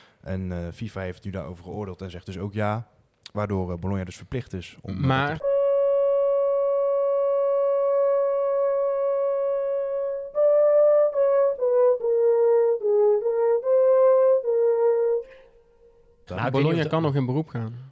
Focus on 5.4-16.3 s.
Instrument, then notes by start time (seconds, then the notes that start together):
horn
5.40 C#5
10.34 D5
11.13 C#5
11.58 B4
12.00 A#4
12.80 G#4
13.21 A#4
13.62 C5
14.43 A#4